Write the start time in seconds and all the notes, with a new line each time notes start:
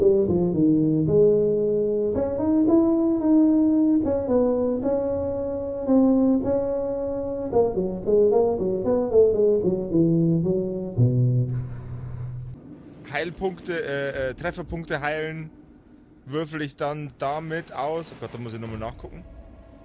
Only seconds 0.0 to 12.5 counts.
0.00 G3
0.28 F3
0.53 D#3
1.07 G#3
2.15 C#4
2.38 D#4
2.68 E4
3.20 D#4
4.04 C#4
4.27 B3
4.82 C#4
5.86 C4
6.43 C#4
7.52 A#3
7.75 F#3
8.05 G#3
8.31 A#3
8.58 F#3
8.84 B3
9.10 A3
9.33 G#3
9.63 F#3
9.90 E3
10.43 F#3
10.97 B2